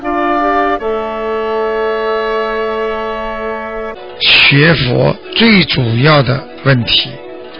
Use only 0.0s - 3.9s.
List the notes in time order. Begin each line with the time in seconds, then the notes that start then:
0.00 D4 F4 D5 F5
0.40 G4
0.78 A3 A4 C#5 E5